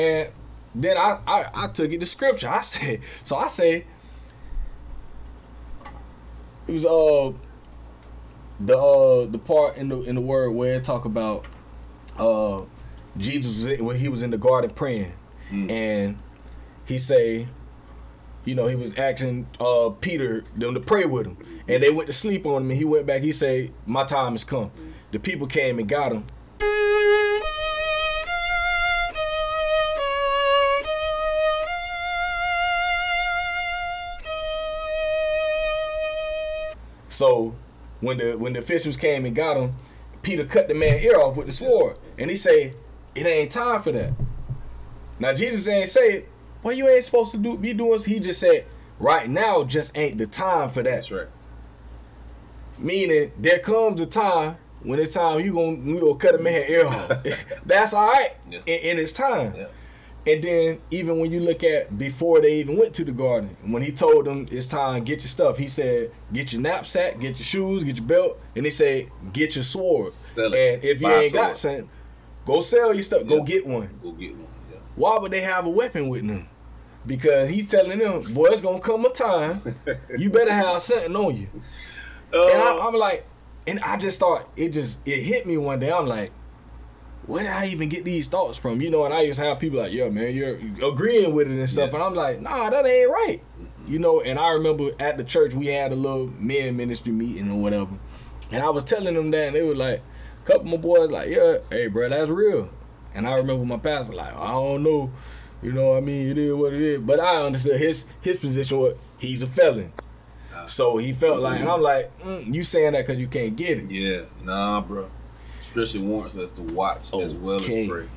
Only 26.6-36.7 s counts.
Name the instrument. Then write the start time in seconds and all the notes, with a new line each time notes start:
violin
26.60 G#4
27.41 D#5
28.26 F5
29.14 D#5
29.98 C#5
30.84 D#5
31.66 F5
34.24 D#5